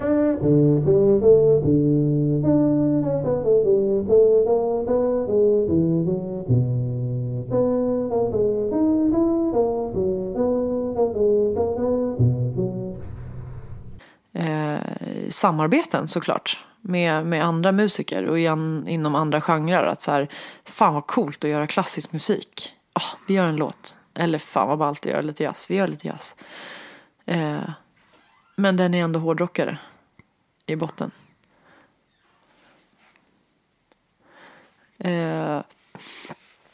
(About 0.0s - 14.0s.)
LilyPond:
\new Staff \with { instrumentName = "tuba" } { \time 4/4 \tempo 4 = 148 d'4 d4 g4 a4 | d2 d'4. cis'8 | b8 a8 g4 a4 ais4 | b4 gis4 e4 fis4 |
b,2~ b,8 b4. | ais8 gis4 dis'4 e'4 ais8~ | ais8 fis4 b4. ais8 gis8~ | gis8 ais8 b4 b,4 fis4 | }